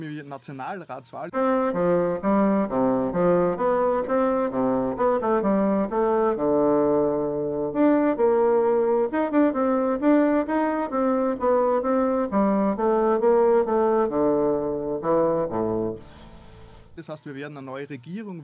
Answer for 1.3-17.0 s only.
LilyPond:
\new Staff \with { instrumentName = "bassoon" } { \time 4/4 \tempo 4 = 131 c'4 f4 g4 c4 | f4 b4 c'4 c4 | b8 a8 g4 a4 d4~ | d2 d'4 ais4~ |
ais4 dis'8 d'8 c'4 d'4 | dis'4 c'4 b4 c'4 | g4 a4 ais4 a4 | d2 e4 a,4 | }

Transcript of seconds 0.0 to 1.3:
wir Nationalratswahl.